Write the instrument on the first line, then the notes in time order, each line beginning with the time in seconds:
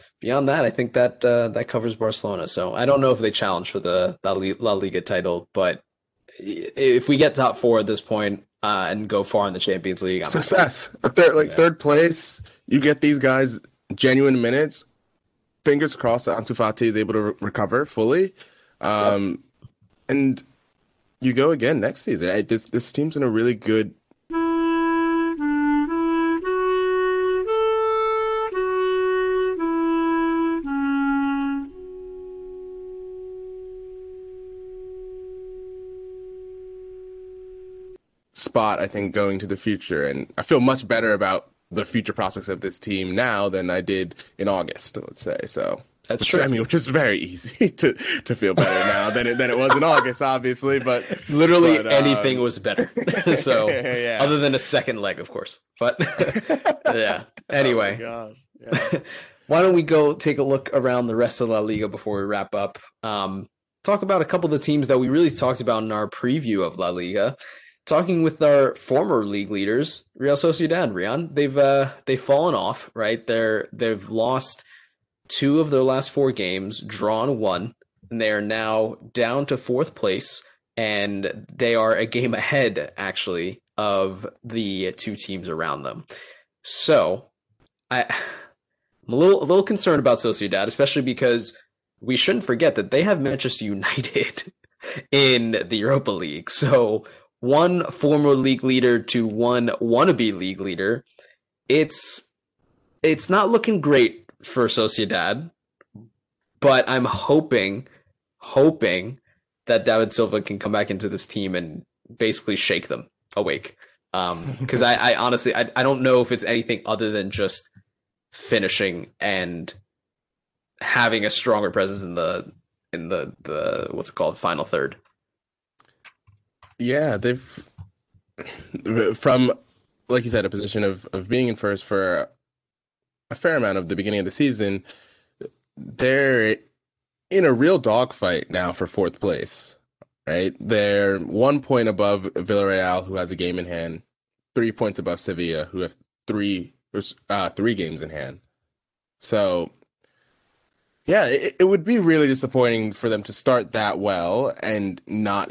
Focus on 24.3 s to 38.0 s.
clarinet
24.30 E4
25.36 D4
25.86 E4
26.41 F#4
27.44 A4
28.51 F#4
29.56 E4
30.62 C#4
31.65 F#4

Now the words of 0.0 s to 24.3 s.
beyond that, I think that uh, that covers Barcelona. So I don't know if they challenge for the La Liga title, but if we get top four at this point uh, and go far in the Champions League, I'm success. Third, like yeah. third place, you get these guys genuine minutes. Fingers crossed that Ansu Fati is able to re- recover fully, um, yep. and you go again next season. I, this this team's in a really good